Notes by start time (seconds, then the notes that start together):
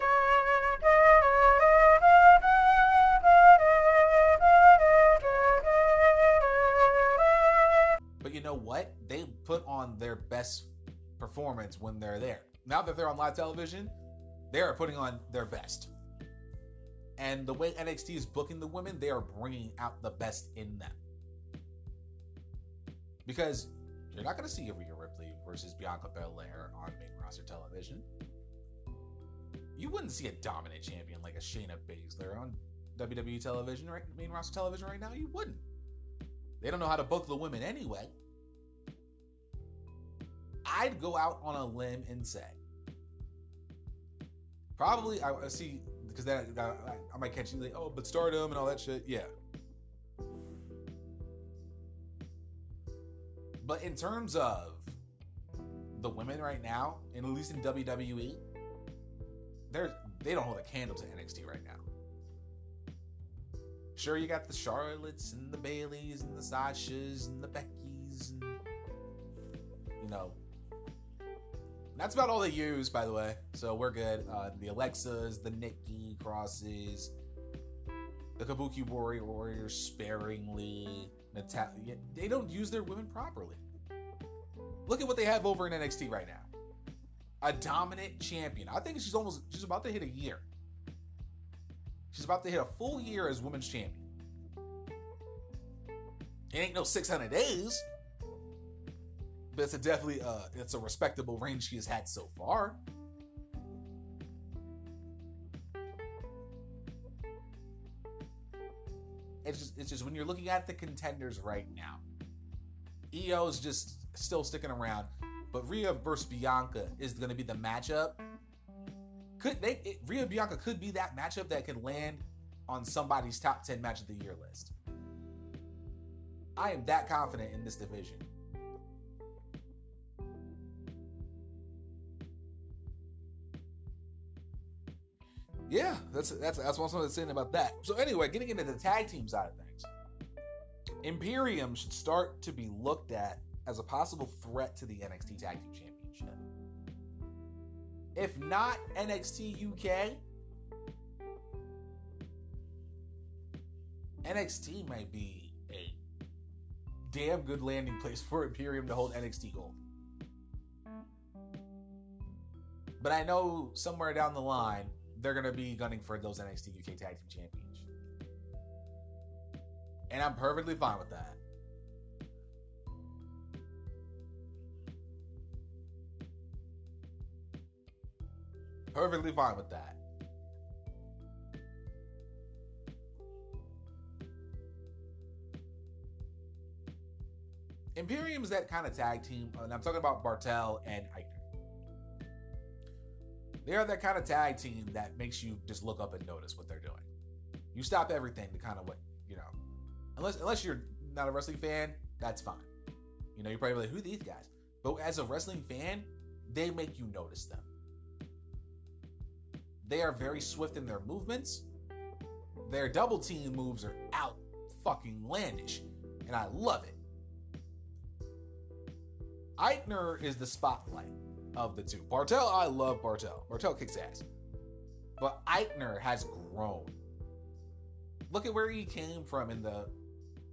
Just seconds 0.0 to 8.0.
0.00 C#5
0.82 D#5
1.21 C#5
1.59 D#5
2.00 F5
2.41 F#5
3.22 F5
3.58 D#5
4.39 F5
4.78 D#5
5.21 C#5
5.63 D#5
6.41 C#5
7.17 E5